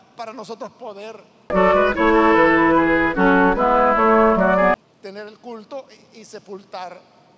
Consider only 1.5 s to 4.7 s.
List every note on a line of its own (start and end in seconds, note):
1.50 1.73 F#3
1.50 1.92 F#4
1.50 1.74 A4
1.50 1.91 D5
1.73 1.94 G#3
1.73 1.95 B4
1.94 2.34 A3
1.94 3.14 E4
1.94 2.12 C#5
1.94 2.34 C#5
2.12 2.73 A4
2.34 3.16 E3
2.34 3.15 B4
2.76 3.14 G#4
3.14 3.55 F#3
3.14 3.54 C#4
3.14 3.55 F#4
3.14 3.54 A4
3.54 3.95 G#3
3.54 3.95 B3
3.54 4.38 E4
3.54 3.95 B4
3.95 4.56 A3
3.95 4.35 A3
3.95 4.36 C#5
4.35 4.74 F#3
4.35 4.56 F#4
4.35 4.74 D5
4.56 4.74 B3
4.56 4.74 G#4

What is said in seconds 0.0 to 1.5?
para nosotros poder